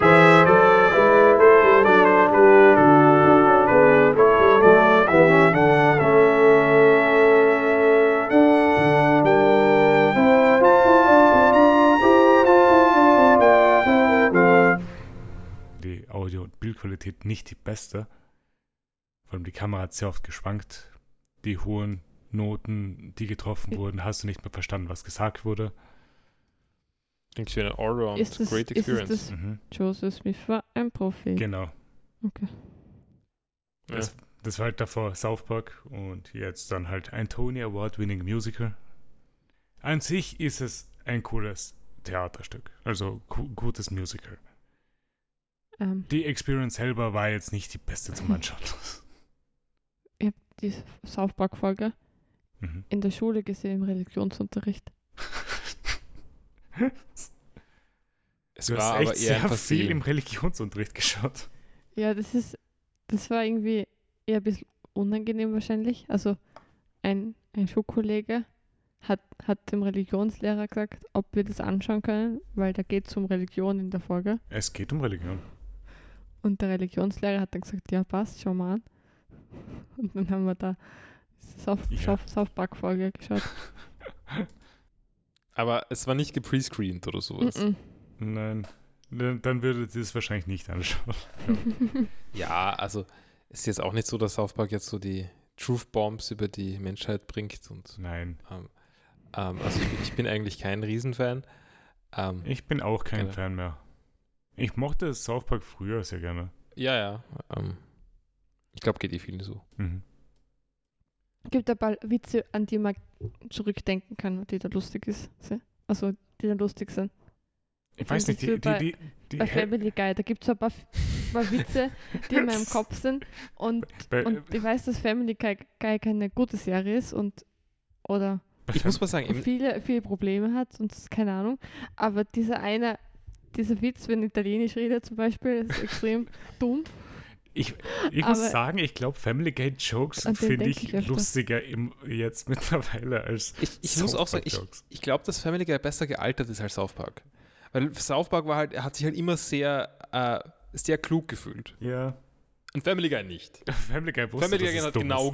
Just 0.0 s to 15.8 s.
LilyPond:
<<
  \new Staff \with { instrumentName = "trumpet" } { \time 4/4 \tempo 4 = 130 e''4 d''2 c''4 | d''8 c''8 b'4 a'2 | b'4 cis''4 d''4 e''4 | fis''4 e''2.~ |
e''2 fis''2 | g''2. a''4~ | a''4 ais''2 a''4~ | a''4 g''2 f''4 | }
  \new Staff \with { instrumentName = "horn" } { \time 4/4 c''2 b'4 a'4~ | a'4 g'4 fis'2 | gis'4 a'2 g'4 | a'1~ |
a'1 | ais'2 c''2 | d''2 c''2 | d''2 c''8 ais'8 a'4 | }
  \new Staff \with { instrumentName = "trombone" } { \time 4/4 gis'4 a'4 e'2 | d'1~ | d'4 e'4 a4 b8 cis'8 | d'4 cis'2.~ |
cis'2 d'2~ | d'2 e'4 f'4~ | f'2 g'4 f'4~ | f'2 e'4 c'4 | }
  \new Staff \with { instrumentName = "tuba" } { \time 4/4 e4 fis4 gis4 a8 g8 | fis4 g4 d4 d'8 cis'8 | b4 a8 g8 fis4 e4 | d4 a2.~ |
a2 d'4 d4 | g2 c'4 f'8 e'8 | d'8 c'8 d'4 e'4 f'8 e'8 | d'8 c'8 ais4 c'4 f4 | }
>>